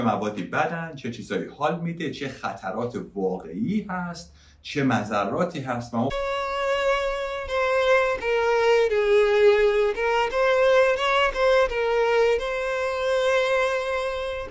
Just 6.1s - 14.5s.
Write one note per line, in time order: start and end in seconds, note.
6.10 7.48 C#5
7.48 8.17 C5
8.21 8.89 A#4
8.89 9.94 G#4
9.95 10.30 A#4
10.31 10.96 C5
10.96 11.31 C#5
11.33 11.68 C5
11.69 12.39 A#4
12.39 14.48 C5